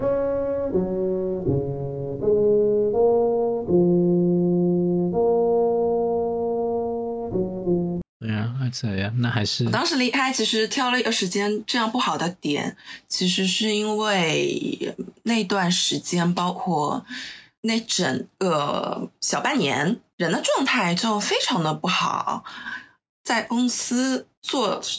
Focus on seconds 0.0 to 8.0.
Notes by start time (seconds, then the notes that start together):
0.00 C#4
0.72 F#3
1.47 C#3
2.21 G#3
2.93 A#3
3.68 F3
5.12 A#3
7.32 F#3
7.65 F3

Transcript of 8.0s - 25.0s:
对呀，那怎样？那还是我当时离开，其实挑了一个时间，这样不好的点，其实是因为那段时间，包括那整个小半年，人的状态就非常的不好。在公司坐，